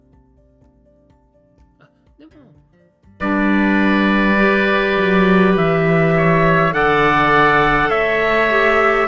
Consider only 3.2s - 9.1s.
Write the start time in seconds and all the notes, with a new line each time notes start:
3.20 G3 D4 B4 D5
4.36 G4
4.97 F#3
5.56 E3 E5
6.16 C#5
6.71 D3 A4 D5 F#5
7.89 A3 C#5 E5
8.49 G4